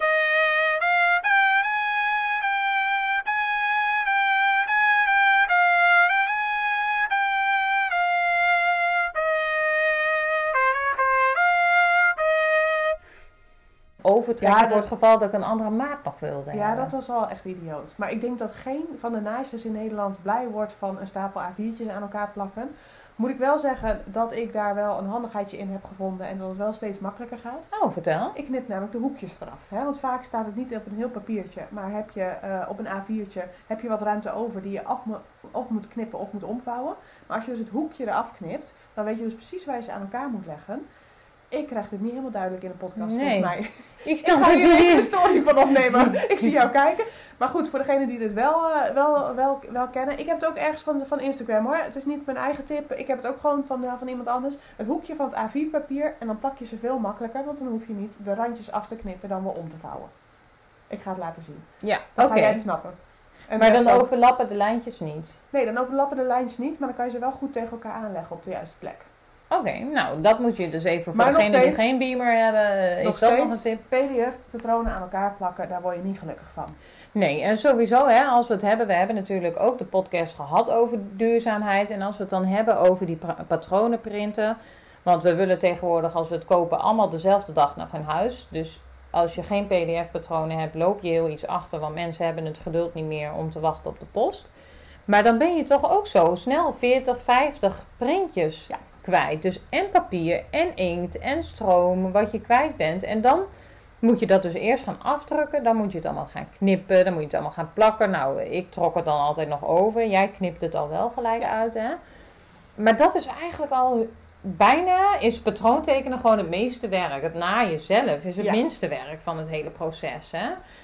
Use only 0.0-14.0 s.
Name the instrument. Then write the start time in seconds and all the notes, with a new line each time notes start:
trumpet
0.00 D#5
0.80 F5
1.23 G5
1.63 G#5
2.41 G5
3.25 G#5
4.05 G5
4.67 G#5
5.06 G5
5.48 F5
6.09 G5
6.27 G#5
7.10 G5
7.90 F5
9.15 D#5
10.54 C5
10.73 C#5
10.97 C5
11.35 F5
12.17 D#5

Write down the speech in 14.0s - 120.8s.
overtrekken Ja, voor het geval dat ik een andere maat nog wilde Ja, hebben. dat was wel echt idioot. Maar ik denk dat geen van de naaisters in Nederland blij wordt van een stapel A4'tjes aan elkaar plakken. Moet ik wel zeggen dat ik daar wel een handigheidje in heb gevonden en dat het wel steeds makkelijker gaat. Oh, vertel. Ik knip namelijk de hoekjes eraf. Hè? Want vaak staat het niet op een heel papiertje, maar heb je eh, op een A4'tje heb je wat ruimte over die je af mo- of moet knippen of moet omvouwen. Maar als je dus het hoekje eraf knipt, dan weet je dus precies waar je ze aan elkaar moet leggen. Ik krijg dit niet helemaal duidelijk in de podcast, Nee. volgens mij. Ik ga hier een story van opnemen. ik zie jou kijken. Maar goed, voor degenen die dit wel, eh, wel, wel, wel kennen. Ik heb het ook ergens van, van Instagram hoor. Het is niet mijn eigen tip. Ik heb het ook gewoon van, eh, van iemand anders. Het hoekje van het A4 papier. En dan plak je ze veel makkelijker. Want dan hoef je niet de randjes af te knippen dan weer om te vouwen. Ik ga het laten zien. Ja, Dan ga jij het snappen. En Maar dan ook. overlappen de lijntjes niet. Nee, dan overlappen de lijntjes niet. Maar dan kan je ze wel goed tegen elkaar aanleggen op de juiste plek. Oké, nou dat moet je dus even voor degenen die geen beamer hebben. eh, nog Is dat nog een tip? PDF-patronen aan elkaar plakken. Daar word je niet gelukkig van. Nee, en sowieso, hè, als we het hebben, we hebben natuurlijk ook de podcast gehad over duurzaamheid. En als we het dan hebben over die patronen printen. Want we willen tegenwoordig, als we het kopen, allemaal dezelfde dag naar hun huis. Dus als je geen PDF-patronen hebt, loop je heel iets achter. Want mensen hebben het geduld niet meer om te wachten op de post. Maar dan ben je toch ook zo snel 40, 50 printjes Ja. kwijt. Dus en papier, en inkt, en stroom, wat je kwijt bent. En dan moet je dat dus eerst gaan afdrukken. Dan moet je het allemaal gaan knippen. Dan moet je het allemaal gaan plakken. Nou, ik trok het dan altijd nog over. Jij knipt het al wel gelijk uit, hè? Maar dat is eigenlijk al bijna, is patroontekenen gewoon het meeste werk. Het naaien zelf is het Ja. minste werk van het hele proces, hè?